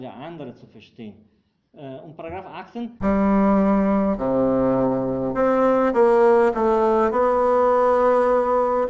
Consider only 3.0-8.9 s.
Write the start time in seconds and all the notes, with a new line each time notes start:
3.01 G3
4.17 C3
5.34 C4
5.93 A#3
6.54 A3
7.11 B3